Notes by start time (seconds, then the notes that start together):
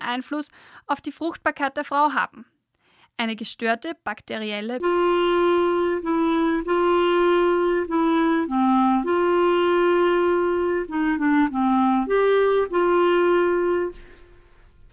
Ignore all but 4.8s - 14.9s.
4.80 F4
6.01 E4
6.65 F4
7.87 E4
8.47 C4
9.04 F4
10.88 D#4
11.17 D4
11.50 C4
12.06 G4
12.70 F4